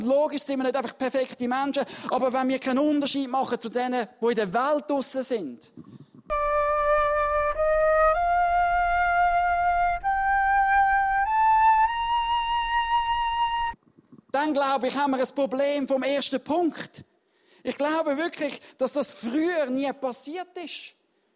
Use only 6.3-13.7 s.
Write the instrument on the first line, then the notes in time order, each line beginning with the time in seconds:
flute
6.30 D5
7.55 D#5
8.14 F5
10.02 G5
11.25 A5
11.86 A#5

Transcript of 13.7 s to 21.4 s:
dann glaube ich, haben wir ein Problem vom ersten Punkt. Ich glaube wirklich, dass das früher nie passiert ist.